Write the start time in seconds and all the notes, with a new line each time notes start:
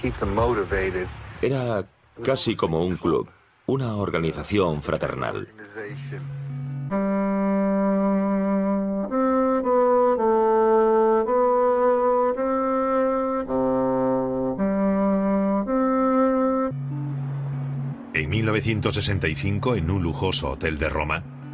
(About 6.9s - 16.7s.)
6.90 G3
9.09 C4
9.63 B3
10.16 A3
11.25 B3
12.35 C4
13.46 C3
14.57 G3
15.65 C4